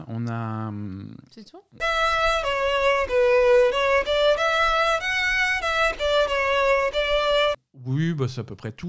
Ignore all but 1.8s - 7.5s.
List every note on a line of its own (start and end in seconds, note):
1.80 2.43 E5
2.43 3.07 C#5
3.08 3.72 B4
3.72 4.04 C#5
4.05 4.37 D5
4.37 5.00 E5
5.00 5.61 F#5
5.61 5.93 E5
5.99 6.27 D5
6.27 6.91 C#5
6.93 7.55 D5